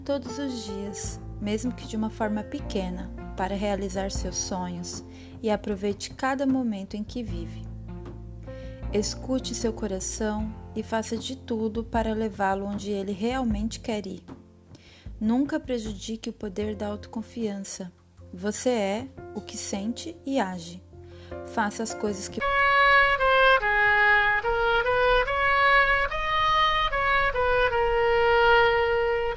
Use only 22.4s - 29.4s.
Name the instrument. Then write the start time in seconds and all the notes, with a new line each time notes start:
oboe
22.40 C#5
23.18 C5
23.60 G#4
24.43 A#4
24.84 B4
25.25 C#5
26.10 D#5
26.91 C#5
27.34 B4
27.70 A#4